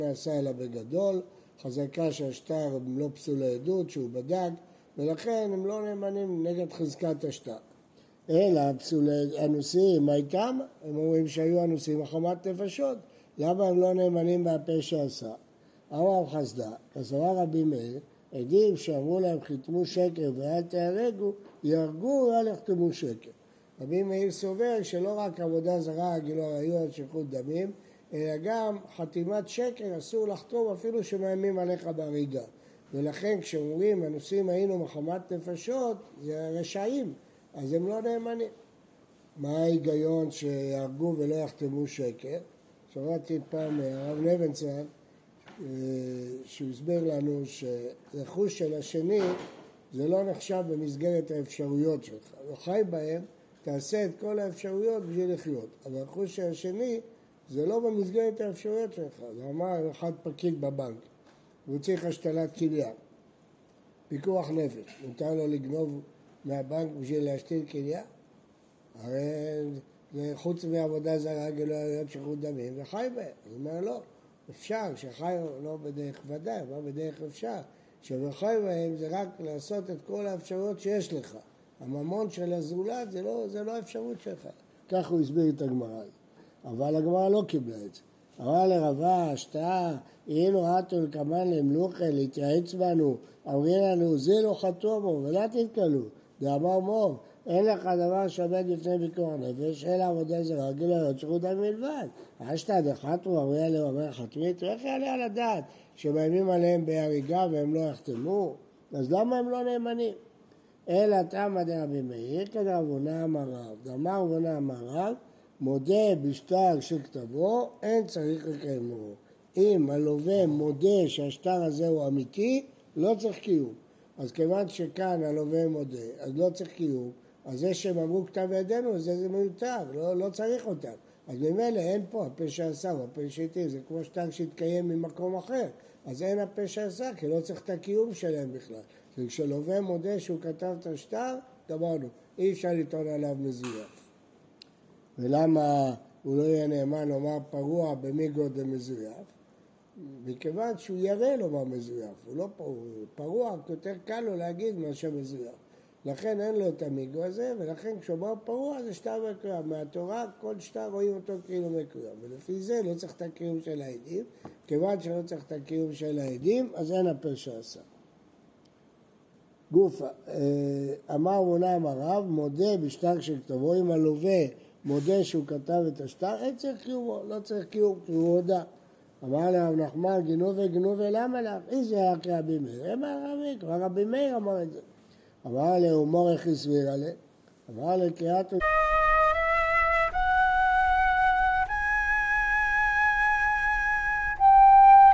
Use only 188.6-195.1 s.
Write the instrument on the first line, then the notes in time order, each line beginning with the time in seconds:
flute
188.60 D#5
189.33 E5
190.12 F#5
191.67 G#5
194.38 G5